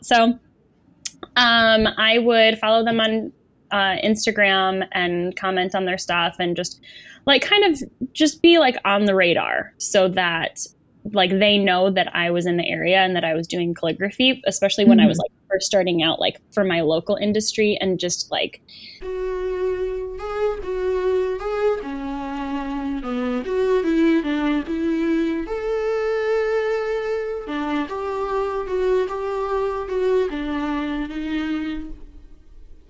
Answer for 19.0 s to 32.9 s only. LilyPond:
\new Staff \with { instrumentName = "viola" } { \time 4/4 \tempo 4 = 149 fis'2. gis'4 | fis'2 gis'4 cis'4~ | cis'2 b4 fis'4 | e'4 d'4 e'2 |
a'1~ | a'4 d'4 g'2 | fis'4 g'2 fis'4 | d'2 dis'2 | }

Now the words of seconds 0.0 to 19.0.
So um, I would follow them on uh, Instagram and comment on their stuff and just like kind of just be like on the radar so that like they know that I was in the area and that I was doing calligraphy, especially when mm-hmm. I was like first starting out like for my local industry and just like